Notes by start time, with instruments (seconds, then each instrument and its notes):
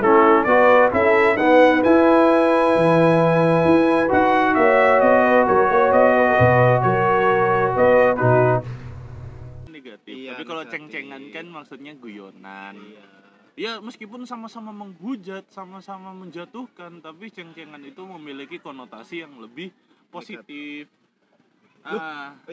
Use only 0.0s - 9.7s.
0.00 tuba A3, trombone C#4, horn E4, trumpet A4
0.43 tuba B3, trombone F#4, horn B4, trumpet D5
0.91 tuba C#4, trombone E4, horn A4, trumpet E5
1.36 trombone B3, tuba D#4, horn B4, trumpet F#5
1.83 trombone E4, tuba E4, trumpet G#5
2.75 tuba E3
3.64 tuba E4
4.08 tuba D#4, trombone F#4, trumpet F#5
4.54 tuba A#3, horn C#5, trumpet E5
5.00 tuba B3, trumpet D#5
5.24 horn B4
5.47 tuba F#3, horn A#4, trumpet C#5
5.69 tuba A#3, horn C#5
5.91 tuba B3, trumpet D#5
6.16 horn B4
6.28 horn A#4
6.36 tuba B2, horn B4
6.81 tuba F#3, horn A#4, trumpet C#5
7.75 tuba B3, horn B4, trumpet D#5
8.16 tuba B2, trombone D#4, horn F#4, trumpet B4